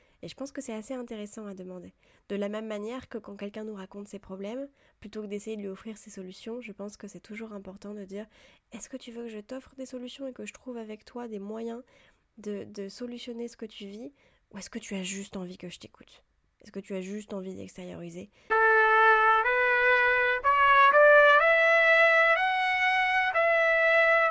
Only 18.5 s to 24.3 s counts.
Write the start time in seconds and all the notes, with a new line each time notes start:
18.50 A4
19.44 B4
20.44 C#5
20.92 D5
21.39 E5
22.35 F#5
23.34 E5